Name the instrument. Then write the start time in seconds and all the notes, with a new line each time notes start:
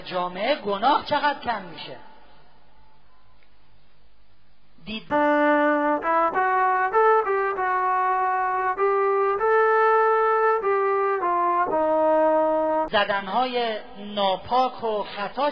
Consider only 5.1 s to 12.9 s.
trombone
5.10 D4
6.02 E4
6.34 F#4
6.92 A4
7.25 G4
7.56 F#4
8.77 G4
9.39 A4
10.61 G4
11.21 F4
11.70 D#4